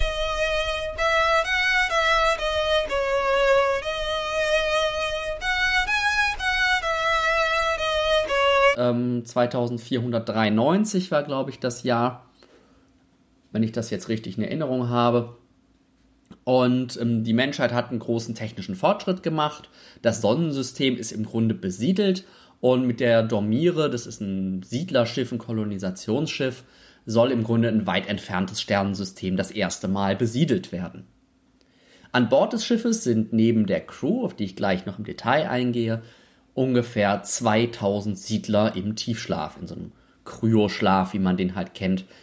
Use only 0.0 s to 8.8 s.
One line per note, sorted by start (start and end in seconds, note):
0.00 0.95 D#5
0.98 1.44 E5
1.44 1.89 F#5
1.89 2.37 E5
2.38 2.86 D#5
2.89 3.82 C#5
3.82 5.38 D#5
5.41 5.86 F#5
5.86 6.34 G#5
6.39 6.82 F#5
6.82 7.77 E5
7.77 8.25 D#5
8.28 8.75 C#5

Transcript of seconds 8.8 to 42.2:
Ähm, 2493 war, glaube ich, das Jahr, wenn ich das jetzt richtig in Erinnerung habe. Und ähm, die Menschheit hat einen großen technischen Fortschritt gemacht. Das Sonnensystem ist im Grunde besiedelt und mit der Dormire, das ist ein Siedlerschiff, ein Kolonisationsschiff, soll im Grunde ein weit entferntes Sternensystem das erste Mal besiedelt werden. An Bord des Schiffes sind neben der Crew, auf die ich gleich noch im Detail eingehe, ungefähr 2000 Siedler im Tiefschlaf, in so einem Kryoschlaf, wie man den halt kennt,